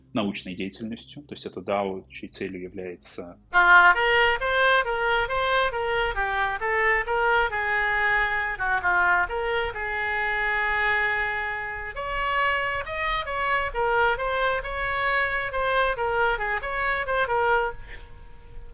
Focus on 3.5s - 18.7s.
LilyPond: \new Staff \with { instrumentName = "oboe" } { \time 4/4 \tempo 4 = 135 f'4 ais'4 c''4 ais'4 | c''4 ais'4 g'4 a'4 | ais'4 gis'2~ gis'8 fis'8 | f'4 ais'4 gis'2~ |
gis'2. cis''4~ | cis''4 dis''4 cis''4 ais'4 | c''4 cis''2 c''4 | ais'4 gis'8 cis''4 c''8 ais'4 | }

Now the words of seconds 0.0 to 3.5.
научной деятельностью. То есть это DAO, чьей целью является